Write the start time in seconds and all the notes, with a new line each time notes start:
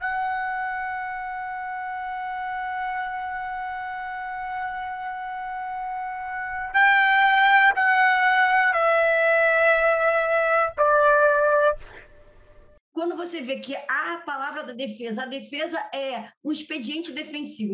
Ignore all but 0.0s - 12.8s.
0.00 F#5
6.74 G5
7.75 F#5
8.73 E5
10.77 D5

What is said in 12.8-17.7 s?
Quando você vê que a palavra da defesa, a defesa é um expediente defensivo.